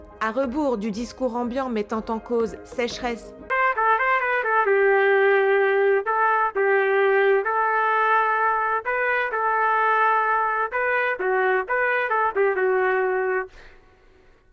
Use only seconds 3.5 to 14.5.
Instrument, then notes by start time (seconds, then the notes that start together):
trumpet
3.50 C5
3.76 A4
3.98 C5
4.20 B4
4.43 A4
4.66 G4
6.05 A4
6.55 G4
7.44 A4
8.85 B4
9.32 A4
10.72 B4
11.19 F#4
11.68 B4
12.09 A4
12.35 G4
12.55 F#4